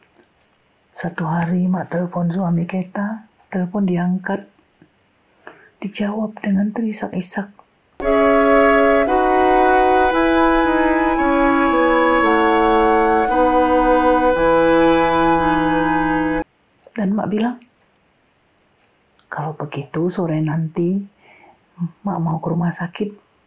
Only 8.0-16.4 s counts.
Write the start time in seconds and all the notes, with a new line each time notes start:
8.00 C#4 G#4 C#5 E5
9.06 D#4 F#4 B4 F#5
10.10 E4 G#5
10.64 D#4
11.17 C#4 C#5
11.70 B3
12.21 A3 F#5
13.27 B3 D#4 B4
14.34 E3 E4 G#5
15.37 D#4